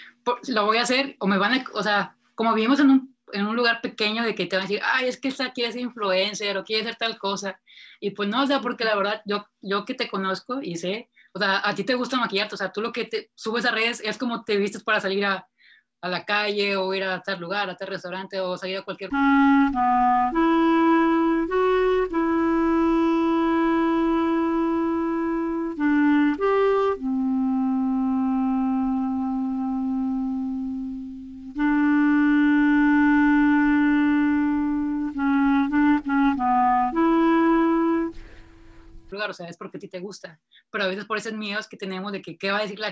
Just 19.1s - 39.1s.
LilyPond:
\new Staff \with { instrumentName = "clarinet" } { \time 4/4 \tempo 4 = 101 cis'4 b4 e'2 | fis'4 e'2.~ | e'2.~ e'16 d'8.~ | d'16 g'4 c'2~ c'8.~ |
c'1~ | c'4 d'2.~ | d'2. cis'4 | d'8 cis'8 b4 e'2 | }